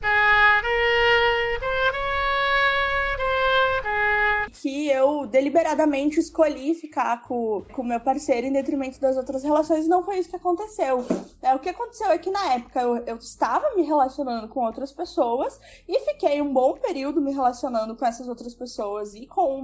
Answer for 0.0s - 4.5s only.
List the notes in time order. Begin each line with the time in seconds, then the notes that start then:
0.02 G#4
0.62 A#4
1.61 C5
1.92 C#5
3.17 C5
3.84 G#4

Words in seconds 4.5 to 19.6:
que eu deliberadamente escolhi ficar com o meu parceiro em detrimento das outras relações. Não foi isso que aconteceu. É, o que aconteceu é que na época eu, eu estava me relacionando com outras pessoas e fiquei um bom período me relacionando com essas outras pessoas e com o